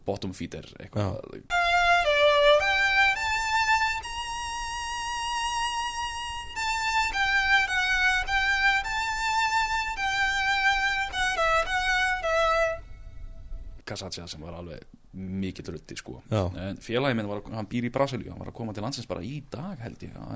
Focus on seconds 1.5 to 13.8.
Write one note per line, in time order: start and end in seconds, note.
1.50 2.04 F5
2.04 2.59 D5
2.59 3.15 G5
3.15 4.00 A5
4.03 6.55 A#5
6.55 7.12 A5
7.13 7.67 G5
7.67 8.24 F#5
8.26 8.83 G5
8.84 9.96 A5
9.96 11.09 G5
11.12 11.36 F#5
11.36 11.65 E5
11.66 12.22 F#5
12.22 12.79 E5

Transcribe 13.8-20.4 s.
kassatja sem var alveg mikill rutti sko. Já, en félagi minn var, hann býr í Brasilíu hann var að koma til landsins bara í dag held ég.